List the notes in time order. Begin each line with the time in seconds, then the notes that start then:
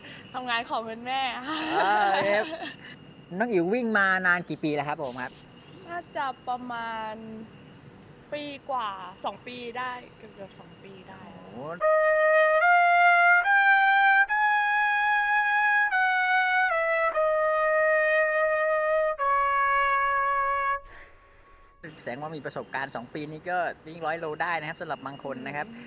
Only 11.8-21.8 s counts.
11.80 D#5
12.61 F5
13.44 G5
14.28 G#5
15.91 F#5
16.70 E5
17.13 D#5
19.18 C#5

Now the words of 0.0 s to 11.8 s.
ทำงานของคุณแม่ค่ะอ่าครับน้องอิ๋ววิ่งมานานกี่ปีแล้วครับผมครับน่าจะประมาณปีกว่าสองปีได้เกือบเกือบสองปีได้โอ้